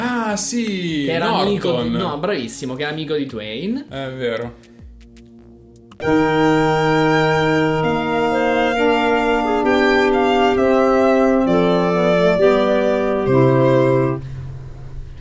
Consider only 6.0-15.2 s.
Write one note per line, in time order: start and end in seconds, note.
6.00 7.83 D#3
6.00 8.73 D#4
6.00 8.29 A#4
6.00 7.83 G5
7.83 9.63 A#3
7.83 9.64 F5
8.30 8.74 C5
8.74 10.56 D4
8.74 9.43 A#4
9.44 9.63 G#4
9.63 10.54 B3
9.63 11.45 G4
9.63 10.10 G5
10.13 10.56 F5
10.55 11.46 C4
10.55 11.93 C4
10.55 11.46 E5
11.46 12.37 F3
11.46 12.38 A4
11.46 13.25 D5
11.93 12.16 B3
12.16 12.39 A3
12.37 13.26 G3
12.37 13.29 B3
12.37 14.20 G4
13.25 14.17 C3
13.25 14.20 E4
13.25 14.16 C5